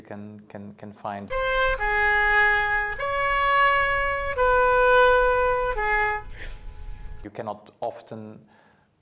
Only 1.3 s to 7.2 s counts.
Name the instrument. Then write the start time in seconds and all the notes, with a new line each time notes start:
oboe
1.30 C5
1.78 G#4
2.98 C#5
4.36 B4
5.76 G#4